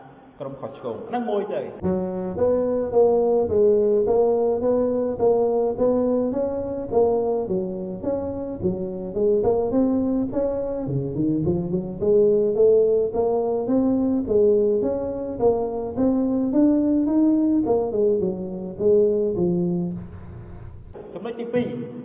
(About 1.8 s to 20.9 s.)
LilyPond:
\new Staff \with { instrumentName = "tuba" } { \time 4/4 \tempo 4 = 106 fis4 b4 ais4 gis4 | ais4 b4 ais4 b4 | cis'4 ais4 fis4 cis'4 | fis4 gis8 ais8 c'4 cis'4 |
cis8 dis8 f8 fis8 gis4 a4 | ais4 c'4 gis4 cis'4 | ais4 c'4 d'4 dis'4 | ais8 gis8 fis4 gis4 f4 | }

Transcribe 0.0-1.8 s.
ក្រុមខុសឆ្គងហ្នឹងមួយទៅ